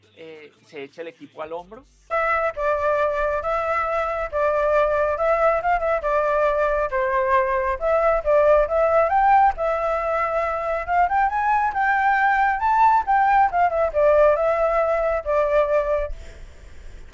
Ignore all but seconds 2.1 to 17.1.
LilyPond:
\new Staff \with { instrumentName = "flute" } { \time 4/4 \tempo 4 = 137 e''4 d''2 e''4~ | e''4 d''2 e''4 | f''8 e''8 d''2 c''4~ | c''4 e''4 d''4 e''4 |
g''4 e''2. | f''8 g''8 gis''4 g''2 | a''4 g''4 f''8 e''8 d''4 | e''2 d''2 | }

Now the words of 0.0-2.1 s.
eh, se eche el equipo al hombro